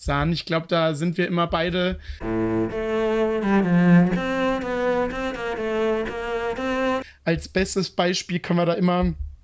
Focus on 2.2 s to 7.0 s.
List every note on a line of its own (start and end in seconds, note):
2.22 2.70 A2
2.70 3.42 A3
3.42 3.63 G3
3.63 4.11 F3
4.16 4.62 C4
4.62 5.10 B3
5.11 5.34 C4
5.34 5.56 A#3
5.56 6.05 A3
6.08 6.56 A#3
6.56 7.02 C4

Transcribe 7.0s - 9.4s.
als bestes Beispiel können wir da immer